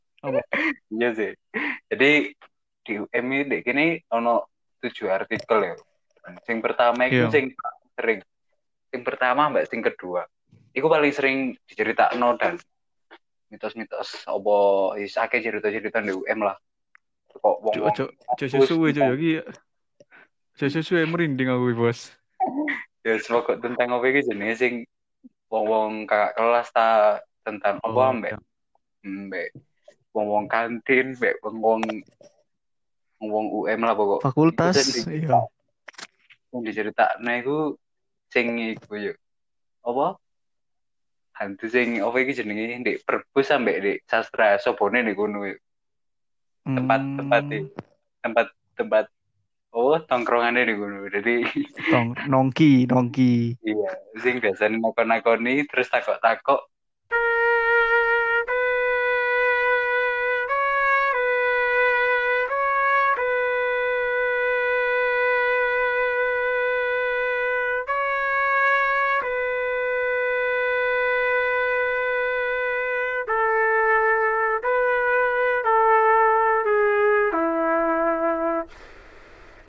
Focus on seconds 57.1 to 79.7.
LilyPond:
\new Staff \with { instrumentName = "trumpet" } { \time 4/4 \tempo 4 = 89 ais'2 b'2~ | b'4 cis''4 b'2 | cis''4 b'2.~ | b'1 |
cis''2 b'2~ | b'1 | a'2 b'4. a'8~ | a'4 gis'4 e'2 | }